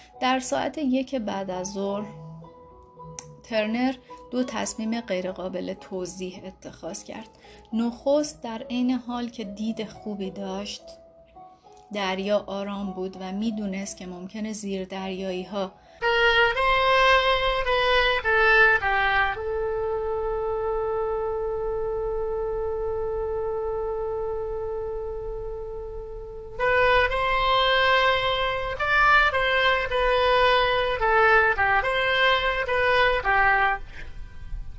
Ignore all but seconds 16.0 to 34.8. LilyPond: \new Staff \with { instrumentName = "oboe" } { \time 4/4 \tempo 4 = 108 ais'4 c''2 b'4 | a'4 g'4 a'2~ | a'1~ | a'1~ |
a'2. b'4 | c''2. d''4 | c''4 b'2 a'4 | g'8 c''4. b'4 g'4 | }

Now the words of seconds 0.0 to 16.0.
در ساعت یک بعد از ظهر ترنر دو تصمیم غیرقابل توضیح اتخاذ کرد. نخست در عین حال که دید خوبی داشت دریا آرام بود و می‌دونست که ممکنه زیر دریایی ها